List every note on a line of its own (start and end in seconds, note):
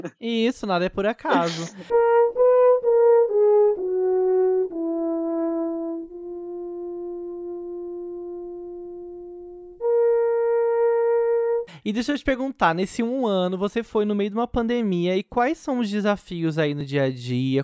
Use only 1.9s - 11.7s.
1.90 2.34 A#4
2.35 2.82 B4
2.82 3.28 A#4
3.28 3.75 G#4
3.77 4.70 F#4
4.70 6.09 E4
6.09 9.80 F4
9.80 11.66 A#4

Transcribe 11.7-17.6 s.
e deixa eu te perguntar, nesse um ano, você foi no meio de uma pandemia, e quais são os desafios aí no dia a dia?